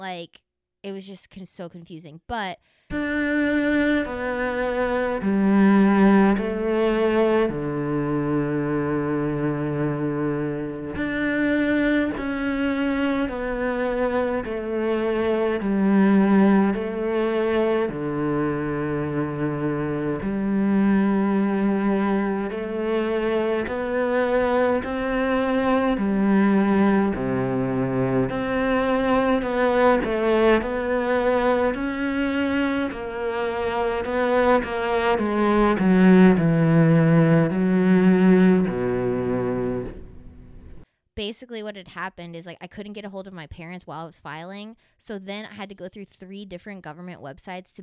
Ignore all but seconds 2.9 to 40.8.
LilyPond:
\new Staff \with { instrumentName = "cello" } { \time 4/4 \tempo 4 = 52 d'4 b4 g4 a4 | d2. d'4 | cis'4 b4 a4 g4 | a4 d2 g4~ |
g4 a4 b4 c'4 | g4 c4 c'4 b8 a8 | b4 cis'4 ais4 b8 ais8 | gis8 fis8 e4 fis4 b,4 | }